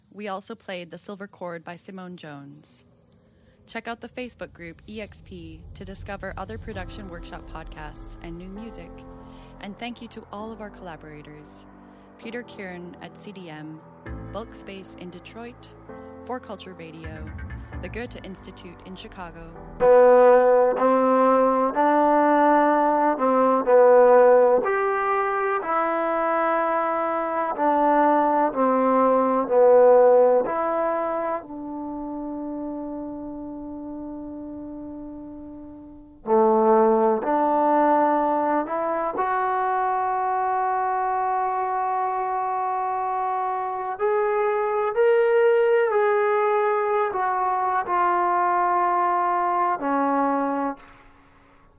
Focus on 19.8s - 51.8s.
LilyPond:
\new Staff \with { instrumentName = "trombone" } { \time 4/4 \tempo 4 = 62 b4 c'4 d'4. c'8 | b4 g'4 e'2 | d'4 c'4 b4 e'4 | d'1~ |
d'4 a4 d'4. e'8 | fis'1~ | fis'4 gis'4 ais'4 gis'4~ | gis'16 fis'8. f'2 cis'4 | }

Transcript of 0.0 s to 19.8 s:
We also played The Silver Chord by Simone Jones. Check out the Facebook group EXP to discover other production workshop podcasts and new music. And thank you to all of our collaborators Peter Kirn at CDM, Bulk Space in Detroit, For Culture Radio, the Goethe Institute in Chicago,